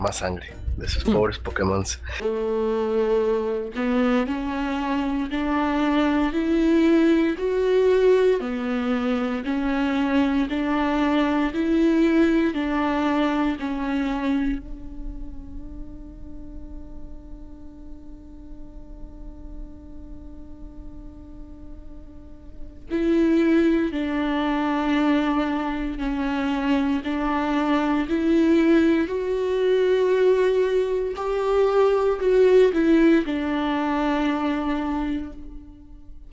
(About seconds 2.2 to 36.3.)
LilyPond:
\new Staff \with { instrumentName = "viola" } { \time 4/4 \tempo 4 = 58 a4. b8 cis'4 d'4 | e'4 fis'4 b4 cis'4 | d'4 e'4 d'4 cis'4 | d'1~ |
d'1 | e'4 d'2 cis'4 | d'4 e'4 fis'2 | g'4 fis'8 e'8 d'2 | }